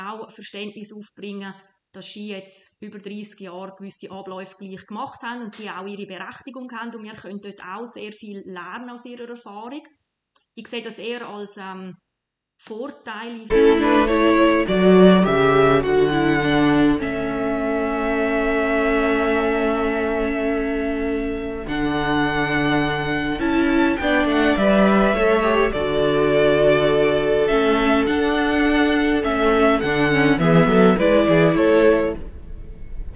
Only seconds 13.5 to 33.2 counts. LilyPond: <<
  \new Staff \with { instrumentName = "violin" } { \time 4/4 \tempo 4 = 103 a'8 b'8 cis''4 d''4 e''4 | fis''2 e''2~ | e''1~ | e''2 fis''2~ |
fis''4 a''4 g''8 fis''8 e''4~ | e''4 d''2. | e''4 fis''2 e''4 | fis''4 e''4 d''4 cis''4 | }
  \new Staff \with { instrumentName = "violin" } { \time 4/4 e'4 a'2.~ | a'1~ | a'1~ | a'1~ |
a'2 d''2 | cis''4 a'2.~ | a'1~ | a'4 gis'8 a'8 b'8 gis'8 a'4 | }
  \new Staff \with { instrumentName = "viola" } { \time 4/4 cis'8 d'8 e'4 fis'4 g'4 | fis'8 e'8 d'4 cis'2~ | cis'1~ | cis'2 d'2~ |
d'4 e'4 d'4 b'4 | a'8 g'8 fis'2. | cis'4 d'2 cis'4 | d'8 cis'8 b4 e'2 | }
  \new Staff \with { instrumentName = "cello" } { \time 4/4 a2 fis4 cis4 | d2 a2~ | a1~ | a2 d2~ |
d4 cis'4 b8 a8 g4 | a4 d2. | a4 d'2 a4 | d4 e8 fis8 gis8 e8 a4 | }
>>